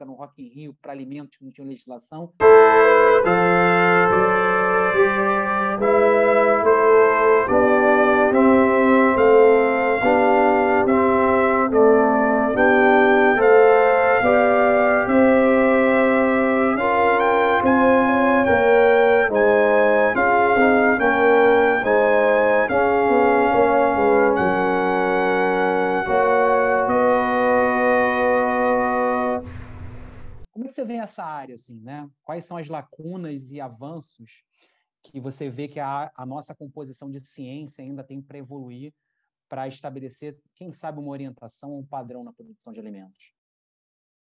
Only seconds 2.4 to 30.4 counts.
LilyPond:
<<
  \new Staff \with { instrumentName = "trumpet" } { \time 4/4 \tempo 4 = 71 c''4 f''4 d''2 | e''4 c''4 d''4 e''4 | f''2 e''4 d''4 | g''4 f''2 e''4~ |
e''4 f''8 g''8 gis''4 g''4 | gis''4 f''4 g''4 gis''4 | f''2 fis''2~ | fis''4 dis''2. | }
  \new Staff \with { instrumentName = "horn" } { \time 4/4 a'8 b'8 c''2. | b'4 a'4 g'2 | a'4 g'2 a'4 | g'4 c''4 d''4 c''4~ |
c''4 ais'4 c''8 cis''4. | c''4 gis'4 ais'4 c''4 | gis'4 cis''8 b'8 ais'2 | cis''4 b'2. | }
  \new Staff \with { instrumentName = "trombone" } { \time 4/4 e'4 a'2 g'4 | e'2 d'4 c'4~ | c'4 d'4 c'4 a4 | d'4 a'4 g'2~ |
g'4 f'2 ais'4 | dis'4 f'8 dis'8 cis'4 dis'4 | cis'1 | fis'1 | }
  \new Staff \with { instrumentName = "tuba" } { \time 4/4 a4 f4 fis4 g4 | gis4 a4 b4 c'4 | a4 b4 c'2 | b4 a4 b4 c'4~ |
c'4 cis'4 c'4 ais4 | gis4 cis'8 c'8 ais4 gis4 | cis'8 b8 ais8 gis8 fis2 | ais4 b2. | }
>>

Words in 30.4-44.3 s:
Como é que você vê essa área assim, né? Quais são as lacunas e avanços que você vê que a, a nossa composição de ciência ainda tem para evoluir para estabelecer, quem sabe, uma orientação um padrão na produção de alimentos?